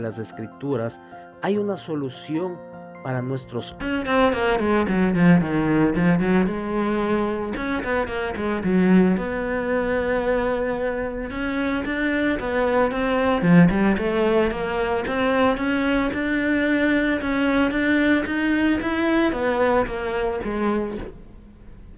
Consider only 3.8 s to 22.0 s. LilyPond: \new Staff \with { instrumentName = "cello" } { \time 4/4 \tempo 4 = 112 cis'8 c'8 ais8 gis8 fis8 f8 dis4 | f8 fis8 gis2 cis'8 b8 | ais8 gis8 fis4 b2~ | b2 cis'4 d'4 |
b4 c'4 f8 g8 a4 | ais4 c'4 cis'4 d'4~ | d'4 cis'4 d'4 dis'4 | e'4 b4 ais4 gis4 | }